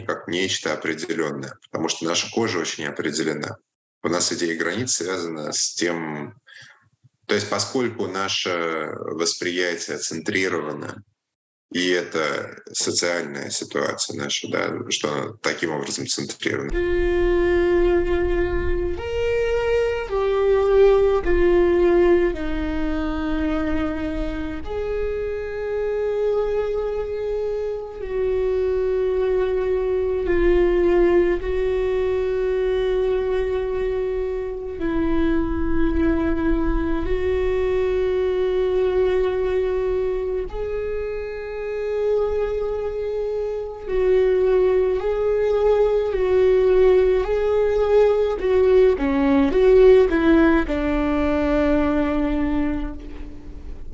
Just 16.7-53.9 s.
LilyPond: \new Staff \with { instrumentName = "viola" } { \time 4/4 \tempo 4 = 53 f'2 ais'4 g'4 | f'4 dis'2 gis'4~ | gis'2 fis'2 | f'4 fis'2. |
e'2 fis'2~ | fis'4 gis'2. | fis'4 gis'4 fis'4 gis'4 | fis'8 cis'8 fis'8 e'8 d'2 | }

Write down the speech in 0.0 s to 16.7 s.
как нечто определенное, потому что наша кожа очень определена. У нас идея границ связана с тем, то есть поскольку наше восприятие центрировано и это социальная ситуация наша, да, что она таким образом центрирована.